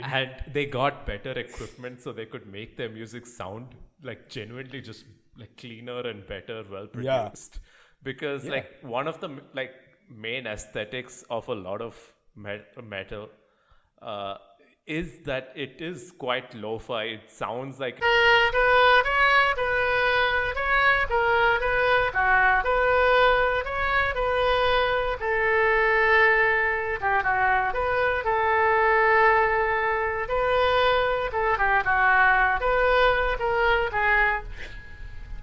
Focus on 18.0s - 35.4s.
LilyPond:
\new Staff \with { instrumentName = "oboe" } { \time 4/4 \tempo 4 = 117 ais'4 b'4 cis''4 b'4~ | b'4 cis''4 ais'4 b'4 | fis'4 b'2 cis''4 | b'2 a'2~ |
a'4. g'8 fis'4 b'4 | a'1 | b'2 a'8 g'8 fis'4~ | fis'8 b'4. ais'4 gis'4 | }